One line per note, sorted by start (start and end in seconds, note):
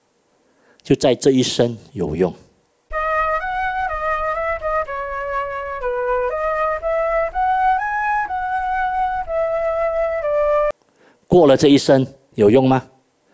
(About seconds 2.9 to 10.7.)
2.91 3.40 D#5
3.40 3.88 F#5
3.88 4.35 D#5
4.35 4.59 E5
4.60 4.85 D#5
4.86 5.81 C#5
5.81 6.29 B4
6.29 6.78 D#5
6.81 7.30 E5
7.32 7.78 F#5
7.78 8.27 G#5
8.27 9.24 F#5
9.26 10.22 E5
10.22 10.71 D5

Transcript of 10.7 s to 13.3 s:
过了这一生有用吗？